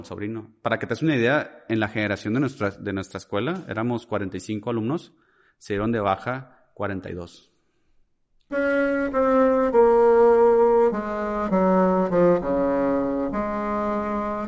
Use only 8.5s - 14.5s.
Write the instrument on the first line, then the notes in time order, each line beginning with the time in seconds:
bassoon
8.51 C#4
9.12 C4
9.72 A#3
10.91 G#3
11.49 F#3
12.10 F3
12.40 C#3
13.32 G#3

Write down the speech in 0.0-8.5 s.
sobrino. Para que te des una idea, en la generación de nuestra, de nuestra escuela éramos 45 alumnos, se dieron de baja 42.